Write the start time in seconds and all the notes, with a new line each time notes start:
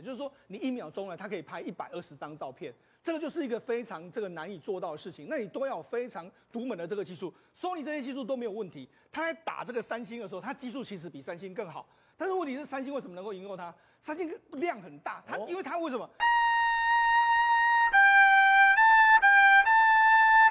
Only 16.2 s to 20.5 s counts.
16.20 A#5
17.92 G5
18.76 A5
19.21 G5
19.65 A5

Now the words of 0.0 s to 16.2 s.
就是说你一秒钟呢，它可以拍一百二十张照片，这个就是一个非常这个难以做到的事情。那你都要有非常独门的这个技术，Sony 这些技术都没有问题，它还打这个三星的时候，他技术其实比三星更好。但是问题是，三星为什么能够赢过他？三星量很大，它因为它为什么？